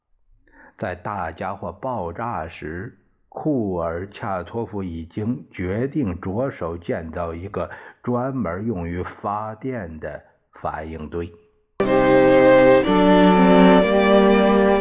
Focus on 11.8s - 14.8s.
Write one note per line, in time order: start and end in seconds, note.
11.80 12.80 C3
11.80 12.84 D#4
11.80 12.83 G4
11.80 12.83 C5
12.83 13.83 F#3
12.83 13.35 D4
12.83 13.83 A4
12.83 14.81 D5
13.35 13.81 C4
13.81 14.81 G3
13.81 14.81 A#3
13.81 14.81 G4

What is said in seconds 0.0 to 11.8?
在大家伙爆炸时，库尔恰托夫已经决定着手建造一个专门用于发电的。反应堆